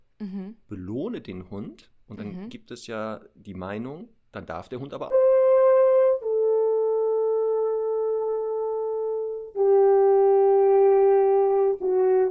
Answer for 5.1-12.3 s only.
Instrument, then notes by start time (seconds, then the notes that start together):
horn
5.10 C5
6.22 A4
9.54 G4
11.80 F#4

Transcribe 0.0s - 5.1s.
Mhm. belohne den Hund und dann gibt es ja die Meinung, dann darf der Hund aber